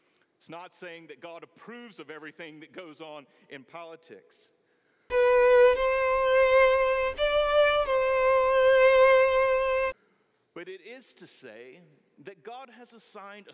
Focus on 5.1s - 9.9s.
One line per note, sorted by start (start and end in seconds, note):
5.10 5.76 B4
5.76 7.13 C5
7.17 7.86 D5
7.86 9.92 C5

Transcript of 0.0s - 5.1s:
It's not saying that God approves of everything that goes on in politics.